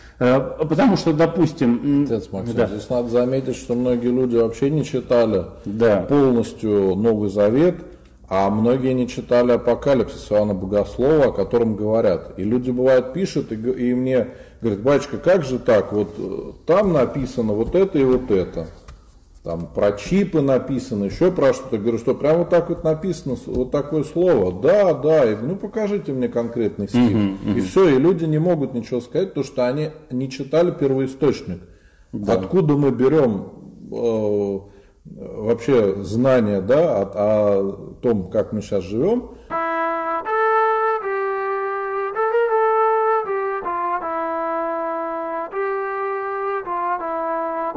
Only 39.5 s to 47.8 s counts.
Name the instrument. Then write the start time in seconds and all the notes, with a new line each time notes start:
trombone
39.50 E4
40.26 A4
41.01 G4
42.14 A4
42.31 A#4
42.49 A4
43.25 G4
43.64 F4
44.01 E4
45.51 G4
46.64 F4
46.99 E4